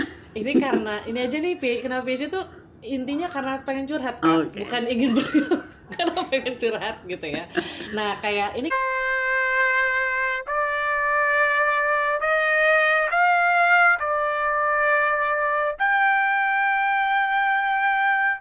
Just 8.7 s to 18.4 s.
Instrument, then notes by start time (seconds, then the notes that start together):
trumpet
8.70 C5
10.46 D5
12.20 D#5
13.10 F5
13.99 D5
15.78 G5